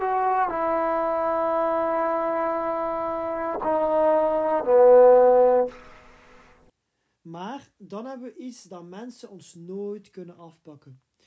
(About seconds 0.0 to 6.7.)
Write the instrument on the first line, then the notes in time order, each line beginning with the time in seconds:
trombone
0.00 F#4
0.48 E4
3.63 D#4
4.64 B3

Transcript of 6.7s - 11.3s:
Maar dan hebben we iets dat mensen ons nooit kunnen afpakken.